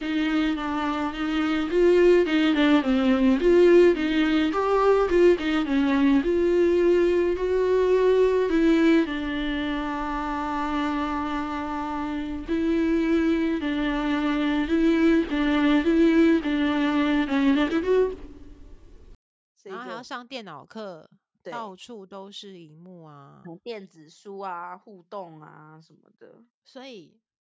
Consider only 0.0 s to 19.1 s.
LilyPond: \new Staff \with { instrumentName = "viola" } { \time 4/4 \tempo 4 = 106 dis'4 d'4 dis'4 f'4 | dis'8 d'8 c'4 f'4 dis'4 | g'4 f'8 dis'8 cis'4 f'4~ | f'4 fis'2 e'4 |
d'1~ | d'2 e'2 | d'2 e'4 d'4 | e'4 d'4. cis'8 d'16 e'16 fis'8 | }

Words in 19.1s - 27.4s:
然后还要上电脑课，到处都是荧幕啊，电子书啊，互动啊什么的，所以。